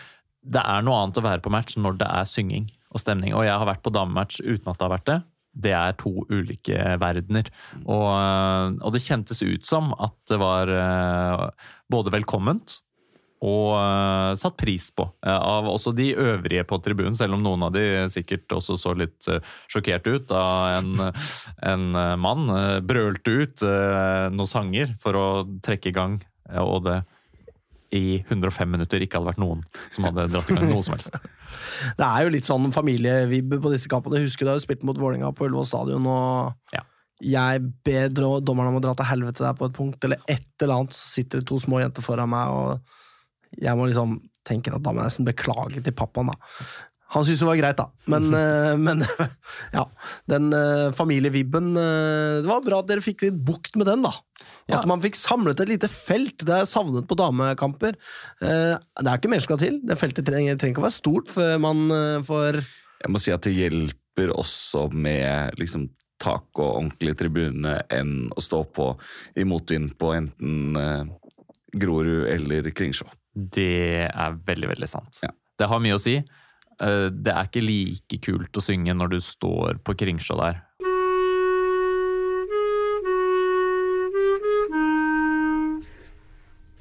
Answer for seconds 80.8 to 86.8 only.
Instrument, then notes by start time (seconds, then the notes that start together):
clarinet
80.80 F#4
82.46 G#4
83.01 F#4
84.11 G4
84.39 G#4
84.68 D#4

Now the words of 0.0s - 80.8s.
Det er noe annet å være på match når det er synging og stemning. Og jeg har vært på damematch uten at det har vært det. Det er to ulike verdener. Og, og det kjentes ut som at det var både velkomment og uh, satt pris på uh, av også de øvrige på tribunen, selv om noen av de sikkert også så litt uh, sjokkert ut da en, en mann brølte ut noen sanger for å trekke i gang, og det i 105 minutter ikke hadde vært noen som hadde dratt i gang noe som helst. Det er jo litt sånn familievibb på disse kampene. Jeg husker da vi spilte mot Vålerenga på Ullevål stadion, og Ja. jeg ber dommerne om å dra til helvete der på et punkt, eller et eller annet, så sitter det to små jenter foran meg, og jeg må liksom tenke at da må jeg nesten beklage til pappaen, da. Han syntes det var greit, da, men, eh, men ja. Den uh, familievibben eh, Det var bra at dere fikk litt bukt med den, da. Ja. At man fikk samlet et lite felt. Det er savnet på damekamper. Eh, det er ikke mer skal til. Det feltet trenger, trenger ikke å være stort før man eh, får Jeg må si at det hjelper også med liksom, tak og ordentlig tribune enn å stå på i motvind på enten eh, Grorud eller Kringsjå. Det er veldig, veldig sant. Ja. Det har mye å si. Eh, Det er ikke like kult å synge når du står på Kringsjå der